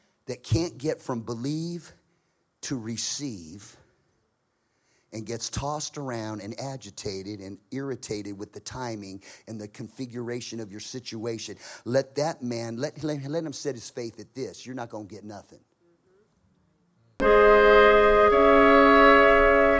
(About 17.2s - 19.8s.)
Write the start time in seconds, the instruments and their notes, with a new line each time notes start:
17.20 bassoon G#3, clarinet G#4, oboe C5, flute D#5
18.30 bassoon C#4, oboe C#5, flute E5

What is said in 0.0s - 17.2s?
that can't get from believe to receive and gets tossed around and agitated and irritated with the timing and the configuration of your situation, let that man, let, let, let him set his faith at this. You're not going to get nothing.